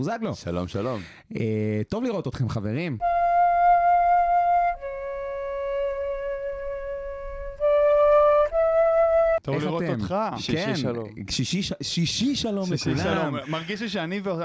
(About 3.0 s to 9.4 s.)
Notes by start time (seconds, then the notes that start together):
3.00 F5
4.74 C#5
7.59 D5
8.51 E5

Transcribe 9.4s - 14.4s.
טוב לראות אתם? אותך. שישי כן, שלום. שישי, שישי שלום שישי לכולם. שלום. מרגיש לי שאני ו-